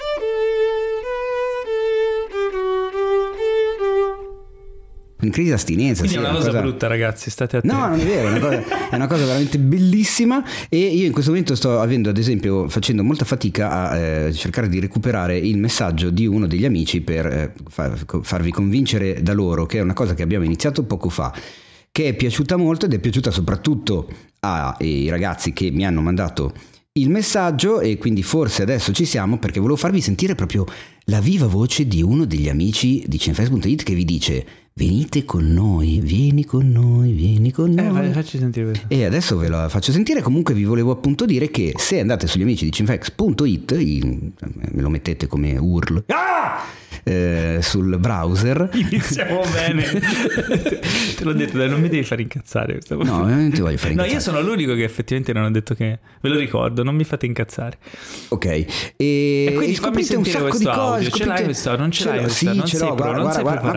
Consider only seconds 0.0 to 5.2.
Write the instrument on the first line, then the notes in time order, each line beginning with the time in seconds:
violin
0.00 D5
0.20 A4
1.02 B4
1.64 A4
2.31 G4
2.52 F#4
2.92 G4
3.37 A4
3.78 G4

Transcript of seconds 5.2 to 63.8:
In crisi d'astinenza, Quindi sì, è una, cosa, cosa, brutta ragazzi, state attenti. No, non è vero, è una, cosa, è una cosa veramente bellissima e io in questo momento sto avendo ad esempio, facendo molta fatica a eh, cercare di recuperare il messaggio di uno degli amici per eh, far, farvi convincere da loro che è una cosa che abbiamo iniziato poco fa che è piaciuta molto ed è piaciuta soprattutto ai ragazzi che mi hanno mandato il messaggio e quindi forse adesso ci siamo perché volevo farvi sentire proprio la viva voce di uno degli amici di cinefest.it che vi dice venite con noi, vieni con noi, vieni con noi. Eh, facci sentire questo. E adesso ve la faccio sentire. Comunque vi volevo appunto dire che se andate sugli amici di cinefx.it, me lo mettete come URL. Ah! Eh, sul browser. Iniziamo bene. Te l'ho detto dai non mi devi far incazzare no non ti voglio fare incazzare no io sono l'unico che effettivamente non ho detto che ve lo ricordo non mi fate incazzare. Ok e, e quindi scoprite un sacco di cose ce l'hai questo? Non ce l'hai questo sì, non ce l'ho, pro, guarda, guarda, preparato.